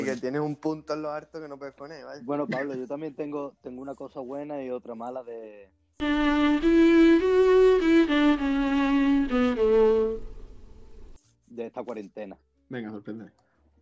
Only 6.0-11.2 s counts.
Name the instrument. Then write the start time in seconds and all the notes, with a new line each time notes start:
viola
6.00 D4
6.62 E4
7.20 F#4
7.80 E4
8.07 D4
8.38 C#4
9.30 B3
9.56 A3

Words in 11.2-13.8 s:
de esta cuarentena. Venga, sorprende.